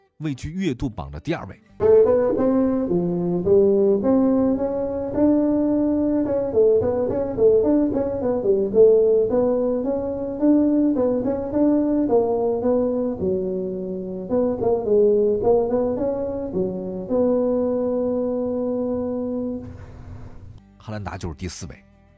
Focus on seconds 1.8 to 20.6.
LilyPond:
\new Staff \with { instrumentName = "tuba" } { \time 4/4 \tempo 4 = 108 a8 b8 c'4 f4 g4 | c'4 cis'4 d'2 | cis'8 a8 b8 cis'8 a8 d'8 cis'8 b8 | g8 a4 b4 cis'4 d'8~ |
d'8 b8 cis'8 d'4 ais4 b8~ | b8 fis2 b8 ais8 gis8~ | gis8 ais8 b8 cis'4 fis4 b8~ | b1 | }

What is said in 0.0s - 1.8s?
位居月度榜的第二位，